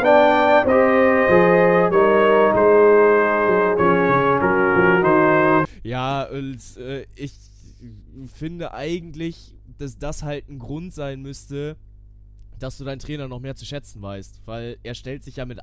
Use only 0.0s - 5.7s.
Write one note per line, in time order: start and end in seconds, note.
0.00 0.62 B3
0.00 0.65 D4
0.00 0.65 D5
0.00 0.66 G5
0.65 1.27 C4
0.65 1.30 G4
0.65 1.90 C5
0.65 1.90 D#5
1.28 1.89 F3
1.28 1.93 G#4
1.89 2.52 G3
1.89 3.78 D#4
1.89 2.54 A#4
1.89 2.53 C#5
2.54 3.46 G#3
2.54 4.42 G#4
2.54 3.77 C5
3.46 3.77 F#3
3.77 4.08 F3
3.77 5.01 C#4
3.77 4.39 C#5
4.08 4.40 C#3
4.41 4.72 F#3
4.41 5.65 F#4
4.41 5.03 A#4
4.74 5.02 F3
5.01 5.64 D#3
5.01 5.64 D#4
5.01 5.65 C5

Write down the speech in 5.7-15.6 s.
ja, und äh, ich finde eigentlich, dass das halt ein Grund sein müsste, dass du deinen Trainer noch mehr zu schätzen weißt, weil er stellt sich ja mit